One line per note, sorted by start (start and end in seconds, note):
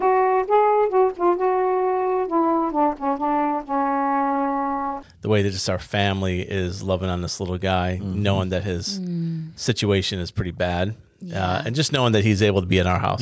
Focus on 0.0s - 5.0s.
0.00 0.45 F#4
0.47 0.89 G#4
0.89 1.11 F#4
1.16 1.36 F4
1.36 2.27 F#4
2.27 2.71 E4
2.71 2.94 D4
2.97 3.17 C#4
3.17 3.62 D4
3.64 5.00 C#4